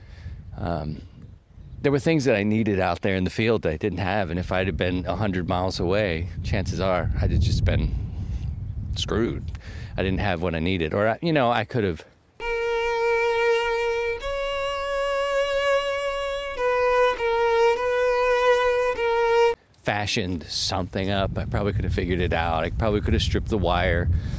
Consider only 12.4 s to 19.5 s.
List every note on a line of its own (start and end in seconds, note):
12.40 14.18 A#4
14.20 16.56 C#5
16.56 17.16 B4
17.17 17.76 A#4
17.76 18.95 B4
18.96 19.54 A#4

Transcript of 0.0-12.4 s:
um, there were things that I needed out there in the field that I didn't have, and if I'd have been hundred miles away, chances are I'd have just been screwed. I didn't have what I needed, or you know, I could have